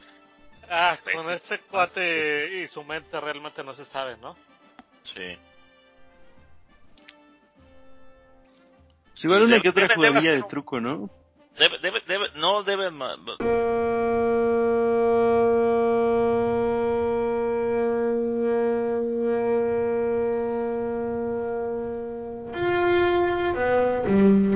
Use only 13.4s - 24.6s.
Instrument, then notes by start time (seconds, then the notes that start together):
double bass
13.40 A#3
22.53 F4
23.54 B3
24.06 G3